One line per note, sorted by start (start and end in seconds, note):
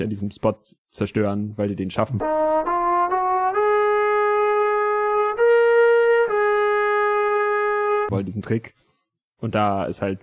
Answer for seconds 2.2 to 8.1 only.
2.20 2.65 D#4
2.65 3.09 F4
3.09 3.53 F#4
3.53 5.35 G#4
5.37 6.27 A#4
6.28 8.09 G#4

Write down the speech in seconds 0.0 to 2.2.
an diesem Spot zerstören, weil die den schaffen